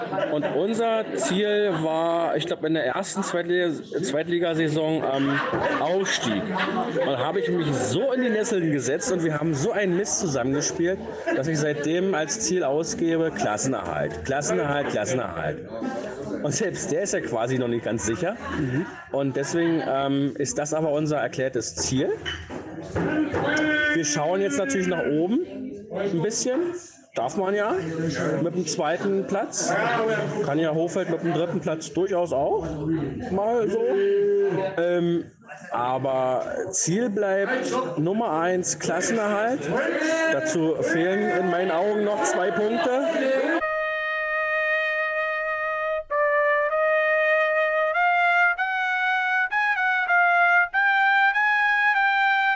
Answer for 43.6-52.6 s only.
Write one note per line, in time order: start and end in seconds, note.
43.60 46.04 D#5
46.09 46.70 D5
46.70 47.93 D#5
47.93 48.55 F5
48.57 49.49 F#5
49.50 49.76 G#5
49.76 50.07 F#5
50.07 50.69 F5
50.72 51.33 G5
51.33 51.94 G#5
51.94 52.56 G5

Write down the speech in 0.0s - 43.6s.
Und unser Ziel war, ich glaube, in der ersten Zweitligasaison ähm, Aufstieg. Und da habe ich mich so in die Nesseln gesetzt und wir haben so einen Mist zusammengespielt, dass ich seitdem als Ziel ausgebe, Klassenerhalt, Klassenerhalt, Klassenerhalt. Und selbst der ist ja quasi noch nicht ganz sicher. Und deswegen ähm, ist das aber unser erklärtes Ziel. Wir schauen jetzt natürlich nach oben ein bisschen darf man ja mit dem zweiten Platz. Kann ja Hofeld mit dem dritten Platz durchaus auch mal so. Ähm, aber Ziel bleibt Nummer eins Klassenerhalt. Dazu fehlen in meinen Augen noch zwei Punkte.